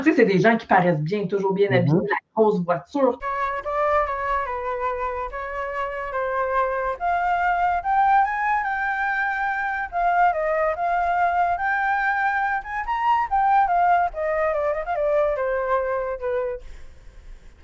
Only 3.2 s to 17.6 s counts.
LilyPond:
\new Staff \with { instrumentName = "flute" } { \time 4/4 \tempo 4 = 143 cis''4 d''4 cis''4 b'4~ | b'4 cis''2 c''4~ | c''4 f''2 g''4 | gis''4 g''2. |
f''4 dis''4 f''2 | g''2~ g''8 gis''8 ais''4 | g''4 f''4 dis''4 d''8 dis''16 f''16 | d''4 c''2 b'4 | }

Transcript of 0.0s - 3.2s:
sais, c'est des gens qui paraissent bien, toujours bien habillés, mm-hmm. la grosse voiture,